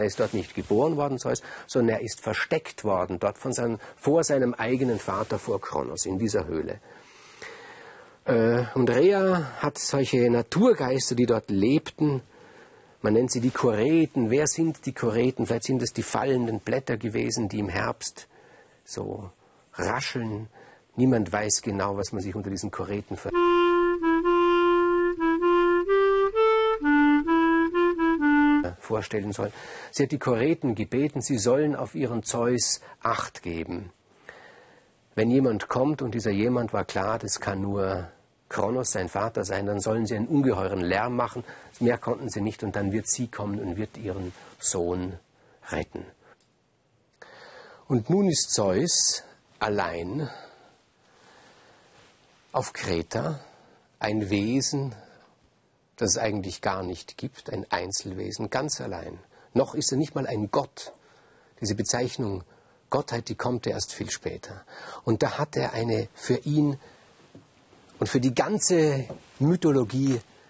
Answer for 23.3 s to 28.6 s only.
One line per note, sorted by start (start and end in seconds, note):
23.30 23.99 F4
23.99 24.22 E4
24.22 25.15 F4
25.16 25.38 E4
25.38 25.85 F4
25.85 26.31 G4
26.32 26.78 A4
26.80 27.23 D4
27.23 27.69 E4
27.71 27.94 F4
27.95 28.17 E4
28.17 28.63 D4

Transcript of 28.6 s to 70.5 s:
vorstellen soll. Sie hat die Choreten gebeten, sie sollen auf ihren Zeus Acht geben. Wenn jemand kommt und dieser jemand war klar, das kann nur Kronos, sein Vater sein, dann sollen sie einen ungeheuren Lärm machen. Mehr konnten sie nicht und dann wird sie kommen und wird ihren Sohn retten. Und nun ist Zeus allein auf Kreta, ein Wesen, das es eigentlich gar nicht gibt, ein Einzelwesen, ganz allein. Noch ist er nicht mal ein Gott. Diese Bezeichnung Gottheit, die kommt erst viel später. Und da hat er eine für ihn und für die ganze Mythologie